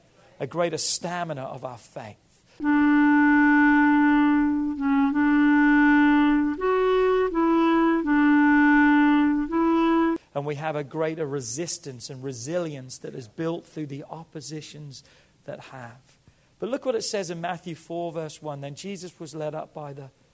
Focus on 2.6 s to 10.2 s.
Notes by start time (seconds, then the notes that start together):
2.60 D4
4.76 C#4
5.11 D4
6.57 F#4
7.31 E4
8.03 D4
9.48 E4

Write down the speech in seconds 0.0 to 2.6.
a greater stamina of our faith,